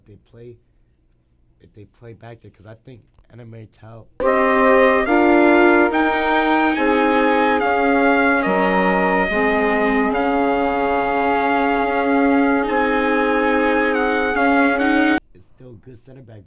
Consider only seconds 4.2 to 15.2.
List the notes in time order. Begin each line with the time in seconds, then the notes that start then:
4.20 C4 G4 C5 D#5
5.05 D4 F4 A#4 F5
5.90 D#4 G5
6.75 C4 G#4 G#5
7.59 C#4 F5
8.42 F#3 A#4 D#5
9.29 G#3 C4 G#4
10.10 C#3 C#4 F5
11.81 C#4
12.63 C4 D#4 G#5
13.94 F#5
14.34 C#4 F5
14.78 D#4 F#5